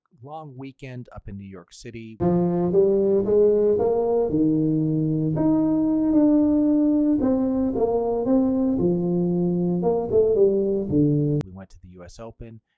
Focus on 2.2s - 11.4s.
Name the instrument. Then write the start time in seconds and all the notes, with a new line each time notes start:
tuba
2.20 F3
2.72 G3
3.25 G#3
3.79 A#3
4.29 D#3
5.36 D#4
6.13 D4
7.20 C4
7.75 A#3
8.25 C4
8.78 F3
9.82 A#3
10.11 A3
10.35 G3
10.89 D3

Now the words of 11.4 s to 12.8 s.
We went to the US Open